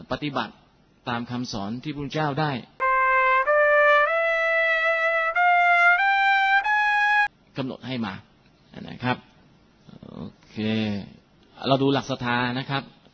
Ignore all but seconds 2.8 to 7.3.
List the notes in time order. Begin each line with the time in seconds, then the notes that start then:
2.80 C5
3.46 D5
4.06 E5
5.34 F5
5.98 G5
6.63 G#5